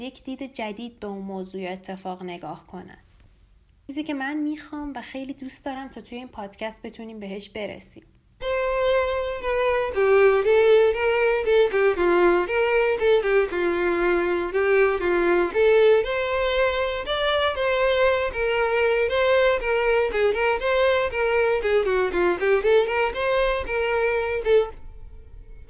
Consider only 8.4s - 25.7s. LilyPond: \new Staff \with { instrumentName = "violin" } { \time 4/4 \tempo 4 = 118 c''2 b'4 g'4 | a'4 ais'4 a'8 g'8 f'4 | ais'4 a'8 g'8 f'2 | g'4 f'4 a'4 c''4~ |
c''4 d''4 c''4. ais'8~ | ais'4 c''4 ais'4 gis'8 ais'8 | c''4 ais'4 gis'8 fis'8 f'8 g'8 | a'8 ais'8 c''4 ais'4. a'8 | }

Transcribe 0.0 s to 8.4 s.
یک دید جدید به اون موضوع یا اتفاق نگاه کنن. چیزی که من می‌خوام و خیلی دوست دارم تا توی این پادکست بتونیم بهش برسیم.